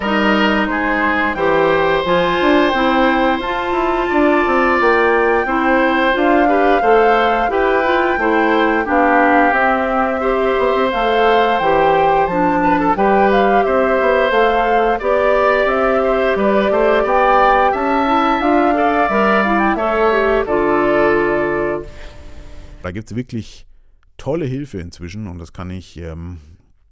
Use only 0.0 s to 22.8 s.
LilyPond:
<<
  \new Staff \with { instrumentName = "flute" } { \time 4/4 \tempo 4 = 88 dis''4 c''4 g''4 gis''4 | g''4 a''2 g''4~ | g''4 f''2 g''4~ | g''4 f''4 e''2 |
f''4 g''4 a''4 g''8 f''8 | e''4 f''4 d''4 e''4 | d''4 g''4 a''4 f''4 | e''8 f''16 g''16 e''4 d''2 | }
  \new Staff \with { instrumentName = "oboe" } { \time 4/4 ais'4 gis'4 c''2~ | c''2 d''2 | c''4. b'8 c''4 b'4 | c''4 g'2 c''4~ |
c''2~ c''8 b'16 a'16 b'4 | c''2 d''4. c''8 | b'8 c''8 d''4 e''4. d''8~ | d''4 cis''4 a'2 | }
  \new Staff \with { instrumentName = "clarinet" } { \time 4/4 dis'2 g'4 f'4 | e'4 f'2. | e'4 f'8 g'8 a'4 g'8 f'8 | e'4 d'4 c'4 g'4 |
a'4 g'4 d'4 g'4~ | g'4 a'4 g'2~ | g'2~ g'8 e'8 f'8 a'8 | ais'8 e'8 a'8 g'8 f'2 | }
  \new Staff \with { instrumentName = "bassoon" } { \time 4/4 g4 gis4 e4 f8 d'8 | c'4 f'8 e'8 d'8 c'8 ais4 | c'4 d'4 a4 e'4 | a4 b4 c'4. b16 c'16 |
a4 e4 f4 g4 | c'8 b8 a4 b4 c'4 | g8 a8 b4 cis'4 d'4 | g4 a4 d2 | }
>>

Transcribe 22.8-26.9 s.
Da gibt es wirklich tolle Hilfe inzwischen und das kann ich ähm,